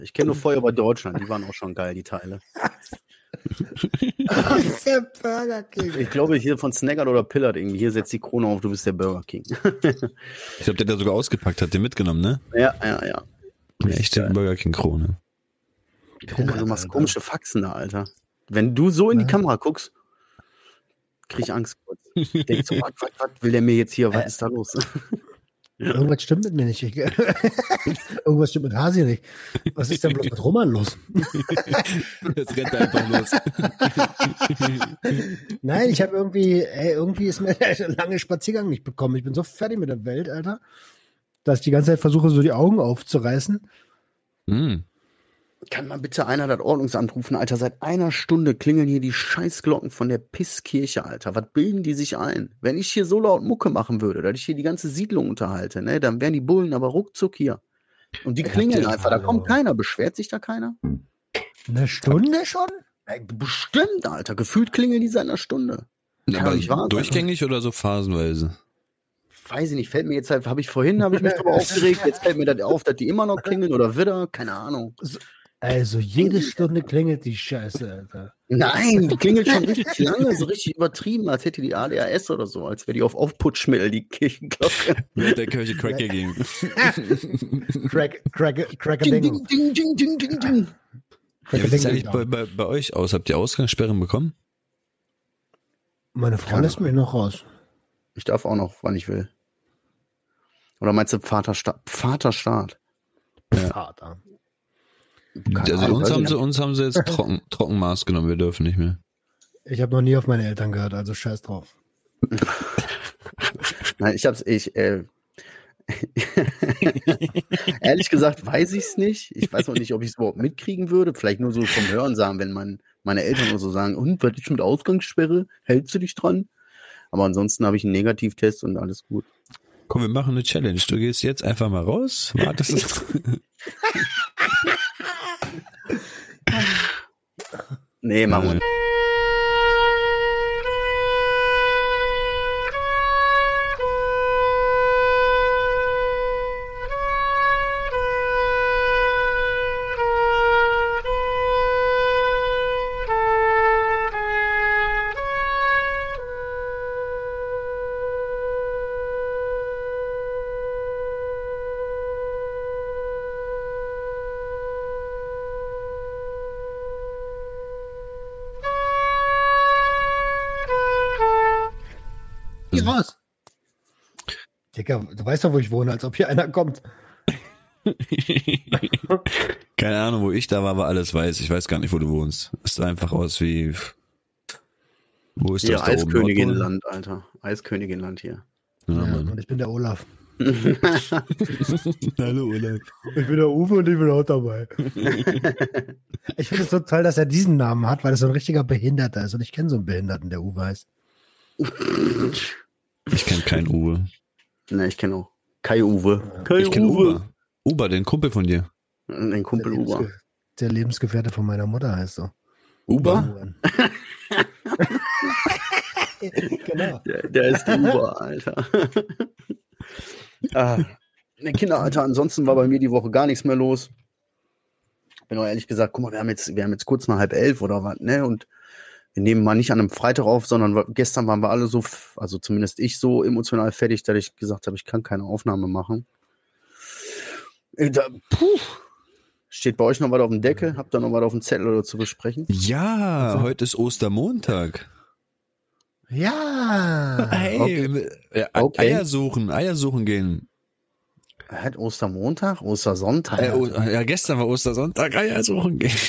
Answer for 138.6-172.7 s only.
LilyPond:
\new Staff \with { instrumentName = "oboe" } { \time 4/4 \tempo 4 = 58 ais'2 b'2 | cis''4 b'2. | cis''4 b'2 ais'4 | b'2 a'4 gis'4 |
cis''4 b'2.~ | b'1~ | b'1~ | b'4 cis''2 b'8 a'8 | }